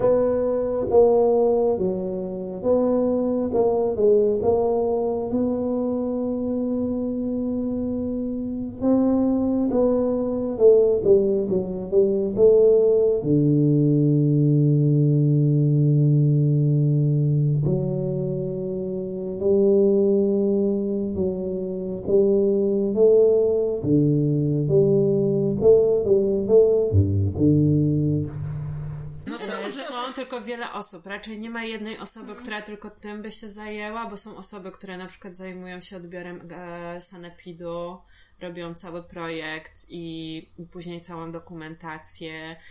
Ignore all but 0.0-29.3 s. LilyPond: \new Staff \with { instrumentName = "tuba" } { \time 4/4 \tempo 4 = 68 b4 ais4 fis4 b4 | ais8 gis8 ais4 b2~ | b2 c'4 b4 | a8 g8 fis8 g8 a4 d4~ |
d1 | fis2 g2 | fis4 g4 a4 d4 | g4 a8 g8 a8 g,8 d4 | }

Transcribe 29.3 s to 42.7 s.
No No to że... Są tylko wiele osób. Raczej nie ma jednej osoby, która tylko tym by się zajęła, bo są osoby, które na przykład zajmują się odbiorem e, sanepidu, robią cały projekt i, później całą dokumentację.